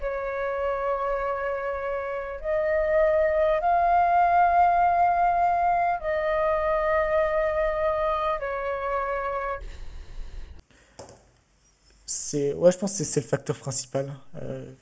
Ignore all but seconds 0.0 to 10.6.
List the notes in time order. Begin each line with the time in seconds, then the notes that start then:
0.00 C#5
2.40 D#5
3.60 F5
5.99 D#5
8.39 C#5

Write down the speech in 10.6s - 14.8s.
c'est ouais, je pense que c'est le facteur principal. Euh,